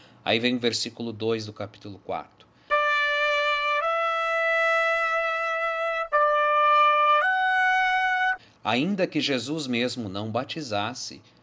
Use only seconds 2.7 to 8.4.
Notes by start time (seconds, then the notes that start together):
2.70 D5
3.81 E5
6.11 D5
7.21 F#5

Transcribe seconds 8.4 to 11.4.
Ainda que Jesus mesmo não batizasse,